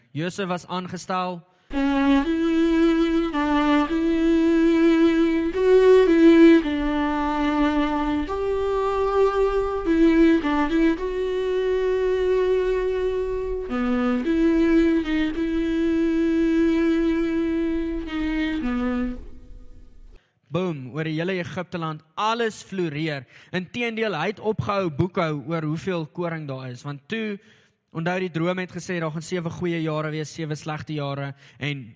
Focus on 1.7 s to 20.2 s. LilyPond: \new Staff \with { instrumentName = "viola" } { \time 4/4 \tempo 4 = 110 cis'4 e'2 d'4 | e'2. fis'4 | e'4 d'2. | g'2. e'4 |
d'8 e'8 fis'2.~ | fis'2 b4 e'4~ | e'8 dis'8 e'2.~ | e'2 dis'4 b4 | }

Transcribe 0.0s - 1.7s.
Josef was aangestel